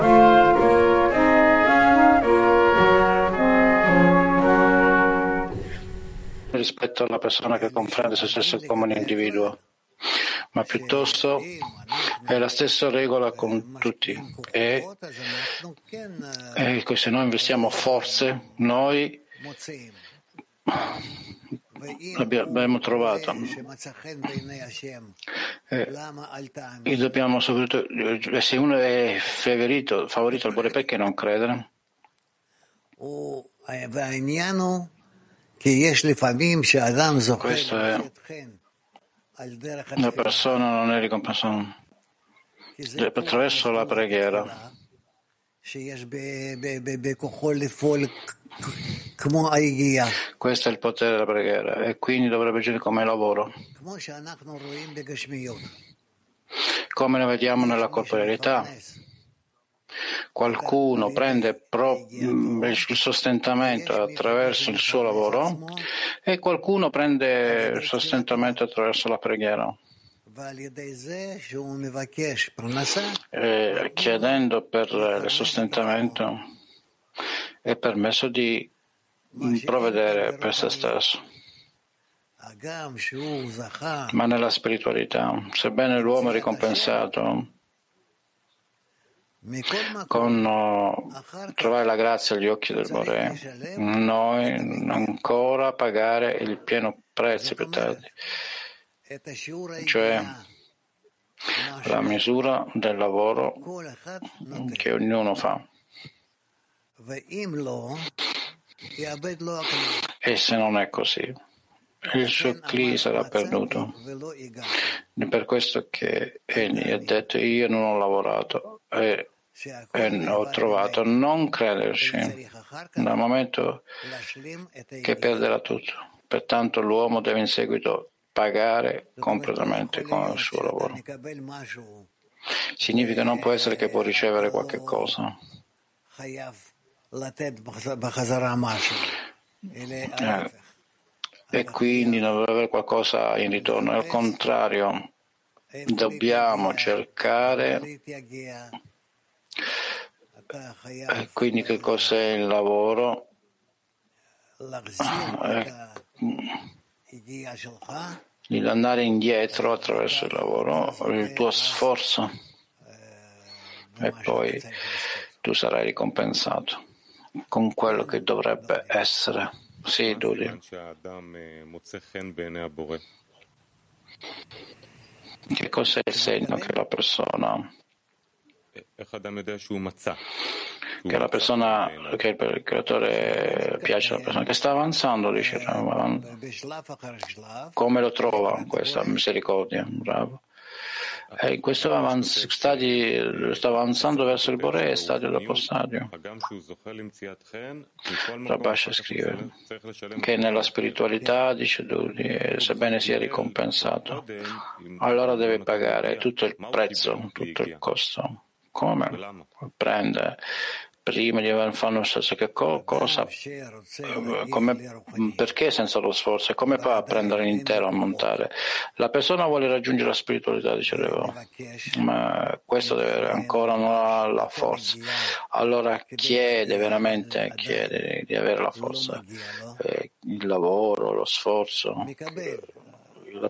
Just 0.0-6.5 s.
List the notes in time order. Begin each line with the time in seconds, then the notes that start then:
0.00 A3 F4 C5 F5
0.53 A#3 A#4 C#5
1.09 C4 D#4 G#4 D#5
1.65 C#4 F5
1.93 D#4
2.21 A#3 F4 A#4 C#5
2.74 F#3 F#4
3.31 C4 G#4 D#5
3.85 F3 C#4 C#5
4.40 F#3 F#4 A#4